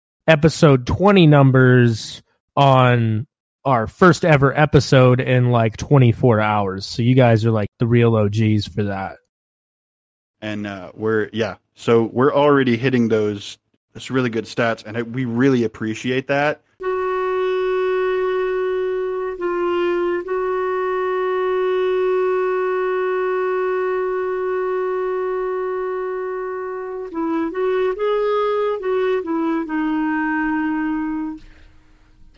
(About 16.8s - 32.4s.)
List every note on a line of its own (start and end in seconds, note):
16.80 19.37 F#4
19.38 20.23 F4
20.24 27.10 F#4
27.11 27.51 E4
27.51 27.94 F#4
27.95 28.79 G#4
28.79 29.22 F#4
29.22 29.65 E4
29.65 31.37 D#4